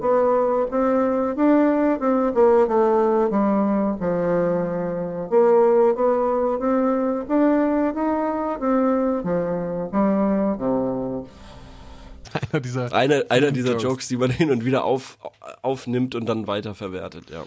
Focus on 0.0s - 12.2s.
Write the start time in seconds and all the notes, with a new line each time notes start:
0.00 B3
0.70 C4
1.35 D4
1.99 C4
2.34 A#3
2.67 A3
3.30 G3
4.00 F3
5.30 A#3
5.95 B3
6.59 C4
7.28 D4
7.94 D#4
8.59 C4
9.23 F3
9.92 G3
10.57 C3